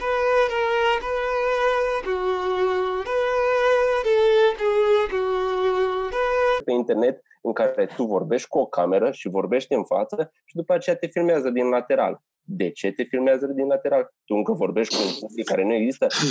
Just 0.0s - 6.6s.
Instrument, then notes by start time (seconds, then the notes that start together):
violin
0.00 B4
0.49 A#4
1.01 B4
2.05 F#4
3.05 B4
4.04 A4
4.58 G#4
5.10 F#4
6.12 B4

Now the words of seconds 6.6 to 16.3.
pe internet, în care tu vorbești cu o cameră și vorbești în față și după aceea te filmează din lateral. De ce te filmează din lateral? Tu încă vorbești cu un public care nu există?